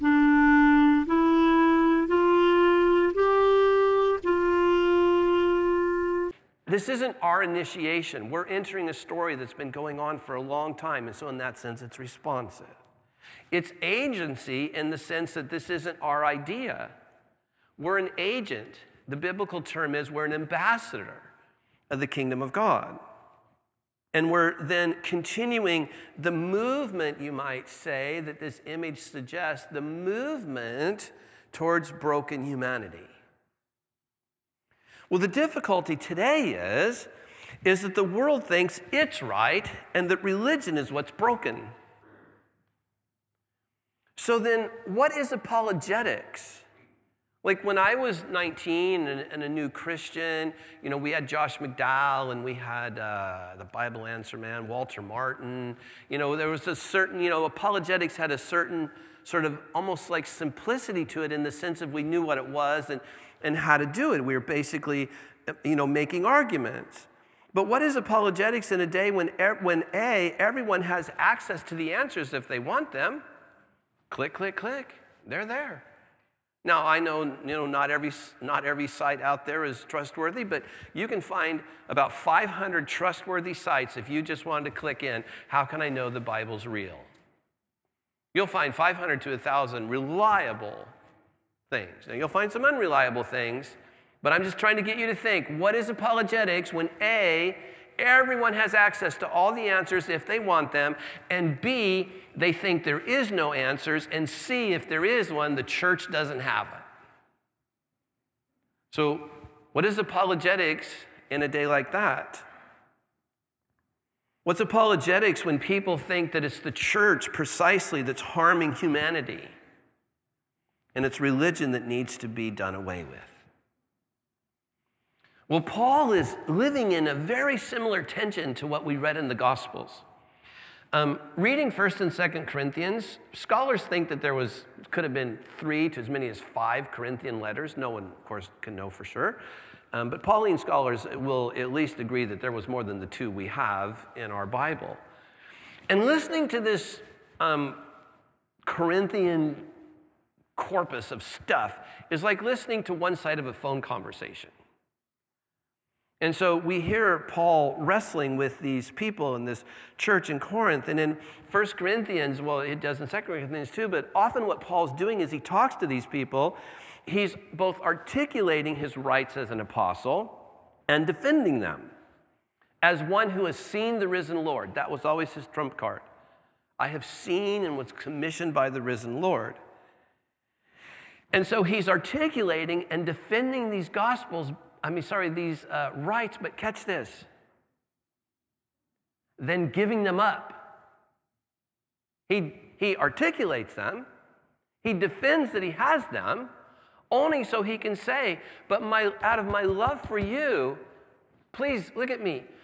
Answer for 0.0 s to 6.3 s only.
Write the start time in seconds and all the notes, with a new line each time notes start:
0.00 D4
1.06 E4
2.07 F4
3.13 G4
4.23 F4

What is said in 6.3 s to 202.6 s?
this isn't our initiation. We're entering a story that's been going on for a long time, and so in that sense, it's responsive. It's agency in the sense that this isn't our idea. We're an agent. The biblical term is we're an ambassador of the kingdom of God. And we're then continuing the movement, you might say, that this image suggests the movement towards broken humanity. Well, the difficulty today is, is that the world thinks it's right and that religion is what's broken. So then, what is apologetics? Like when I was 19 and, and, a new Christian, you know, we had Josh McDowell and we had uh, the Bible Answer Man, Walter Martin. You know, there was a certain, you know, apologetics had a certain sort of almost like simplicity to it in the sense of we knew what it was and, and how to do it. We were basically, you know, making arguments. But what is apologetics in a day when, when A, everyone has access to the answers if they want them? Click, click, click. They're there. Now, I know, you know not, every, not every site out there is trustworthy, but you can find about 500 trustworthy sites if you just wanted to click in, how can I know the Bible's real? You'll find 500 to 1,000 reliable things. Now, you'll find some unreliable things, but I'm just trying to get you to think what is apologetics when A, Everyone has access to all the answers if they want them. And B, they think there is no answers. And C, if there is one, the church doesn't have it. So, what is apologetics in a day like that? What's apologetics when people think that it's the church precisely that's harming humanity and it's religion that needs to be done away with? Well, Paul is living in a very similar tension to what we read in the Gospels. Um, reading 1st and 2nd Corinthians, scholars think that there was, could have been three to as many as five Corinthian letters. No one, of course, can know for sure. Um, but Pauline scholars will at least agree that there was more than the two we have in our Bible. And listening to this um, Corinthian corpus of stuff is like listening to one side of a phone conversation. And so we hear Paul wrestling with these people in this church in Corinth. And in 1 Corinthians, well, it does in 2 Corinthians too, but often what Paul's doing is he talks to these people. He's both articulating his rights as an apostle and defending them as one who has seen the risen Lord. That was always his trump card. I have seen and was commissioned by the risen Lord. And so he's articulating and defending these gospels I mean, sorry, these uh, rights, but catch this. Then giving them up. He, he articulates them, he defends that he has them, only so he can say, But my, out of my love for you, please look at me.